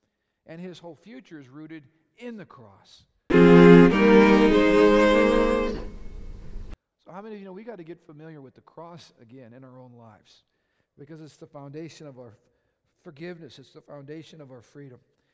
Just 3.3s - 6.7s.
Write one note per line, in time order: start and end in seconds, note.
3.30 3.90 F3
3.30 3.90 C4
3.30 3.90 F4
3.30 3.90 G#4
3.90 4.50 G3
3.90 4.49 A#3
3.90 5.71 D#4
3.90 4.50 A#4
4.49 5.09 G#3
4.49 5.74 G#3
4.49 5.72 C5
5.13 5.73 A#3